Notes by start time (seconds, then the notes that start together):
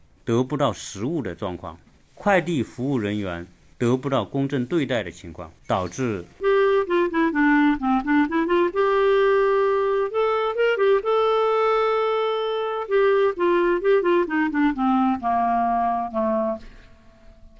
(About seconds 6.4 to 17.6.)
6.40 G4
6.87 F4
7.10 E4
7.31 D4
7.79 C4
8.04 D4
8.28 E4
8.46 F4
8.73 G4
10.11 A4
10.55 A#4
10.77 G4
11.02 A4
12.88 G4
13.36 F4
13.81 G4
14.02 F4
14.27 D#4
14.50 D4
14.73 C4
15.20 A#3
16.11 A3